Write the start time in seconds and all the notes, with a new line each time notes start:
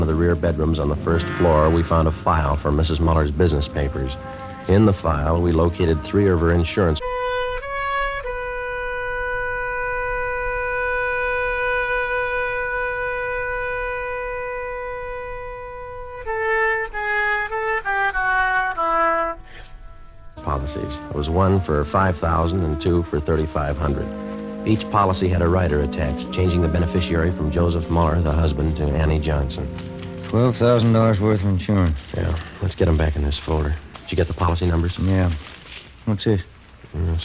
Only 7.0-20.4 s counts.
7.00 B4
7.61 C#5
8.24 B4
16.25 A4
16.93 G#4
17.50 A4
17.84 G4
18.12 F#4
18.75 E4